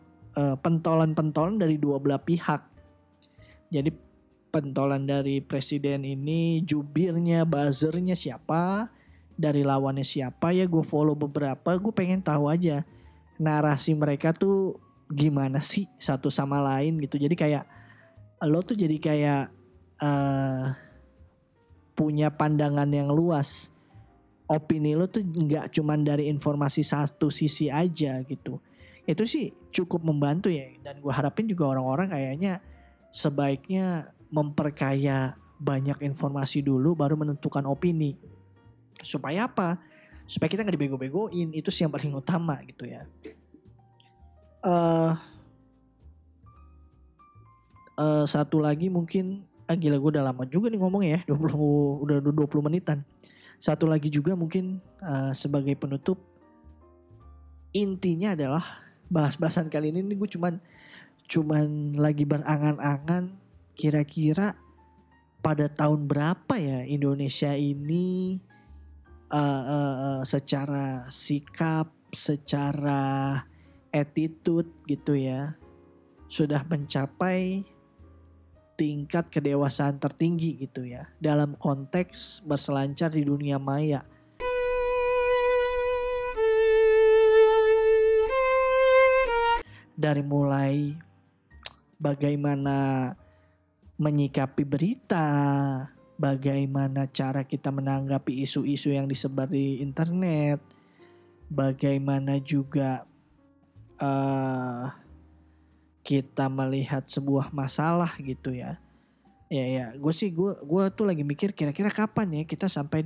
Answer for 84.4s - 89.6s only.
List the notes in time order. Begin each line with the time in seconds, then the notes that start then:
84.40 B4
86.34 A4
88.29 C5
89.26 A#4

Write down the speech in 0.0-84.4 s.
uh, pentolan-pentolan dari dua belah pihak. Jadi pentolan dari presiden ini jubirnya, buzzernya siapa, dari lawannya siapa ya gue follow beberapa. Gue pengen tahu aja narasi mereka tuh gimana sih satu sama lain gitu. Jadi kayak lo tuh jadi kayak uh, punya pandangan yang luas opini lo tuh nggak cuman dari informasi satu sisi aja gitu. Itu sih cukup membantu ya. Dan gue harapin juga orang-orang kayaknya sebaiknya memperkaya banyak informasi dulu baru menentukan opini. Supaya apa? Supaya kita nggak dibego-begoin. Itu sih yang paling utama gitu ya. Uh, uh, satu lagi mungkin ah gila gue udah lama juga nih ngomong ya. 20 udah 20 menitan satu lagi juga mungkin uh, sebagai penutup intinya adalah bahas-bahasan kali ini nih gue cuman cuman lagi berangan-angan kira-kira pada tahun berapa ya Indonesia ini uh, uh, uh, secara sikap, secara attitude gitu ya sudah mencapai tingkat kedewasaan tertinggi gitu ya dalam konteks berselancar di dunia maya.